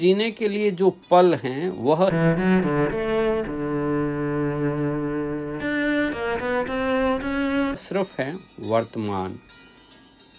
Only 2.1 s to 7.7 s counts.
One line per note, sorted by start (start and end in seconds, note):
2.10 2.37 E3
2.37 2.63 F#3
2.63 2.90 D3
2.90 3.44 A3
3.47 5.60 D3
5.60 6.12 D4
6.12 6.39 A#3
6.39 6.66 B3
6.67 7.20 C4
7.21 7.74 C#4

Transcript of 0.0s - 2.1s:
जीने के लिए जो पल हैं, वह